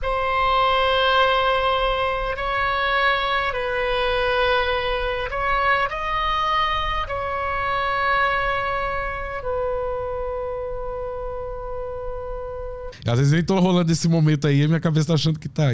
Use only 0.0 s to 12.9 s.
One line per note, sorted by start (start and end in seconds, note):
0.02 2.36 C5
2.36 3.53 C#5
3.53 5.29 B4
5.30 5.89 C#5
5.89 7.07 D#5
7.07 9.42 C#5
9.42 12.92 B4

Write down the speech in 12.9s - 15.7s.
Às vezes nem tô rolando esse momento aí e minha cabeça tá achando que tá,